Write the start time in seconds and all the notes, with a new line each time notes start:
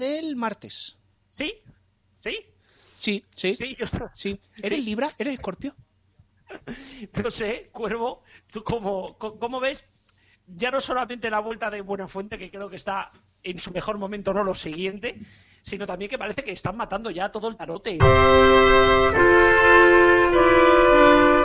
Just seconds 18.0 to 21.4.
18.00 C4 G4 C5 E5
19.12 F4 A4 C5
20.32 E4 B4 D5
20.90 D4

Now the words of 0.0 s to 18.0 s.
del martes. ¿Sí? ¿Sí? Sí, sí, Sí, yo- sí. ¿Eres Libra? ¿Eres Escorpio? No sé, Cuervo, ¿tú cómo, cómo ves? Ya no solamente la vuelta de Buenafuente, que creo que está en su mejor momento, no lo siguiente, sino también que parece que están matando ya todo el tarote